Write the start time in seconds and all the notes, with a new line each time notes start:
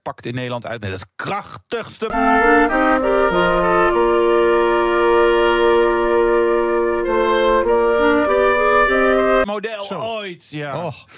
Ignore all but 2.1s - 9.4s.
2.10 A3 C4 A4 F5
2.39 A#3 D4
2.68 C4 D#4 G4 D#5
3.01 G4 A#4 D5
3.30 F3 F4 D#5
3.62 A4
3.90 A#3 A#4 D5
7.04 A3 C5
7.63 A#3 A#4 D5
7.97 D4
8.26 B3 G4 D5
8.56 G#4
8.85 C4 G4 D#5
9.17 C5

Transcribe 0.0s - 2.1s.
pakt in Nederland uit met het krachtigste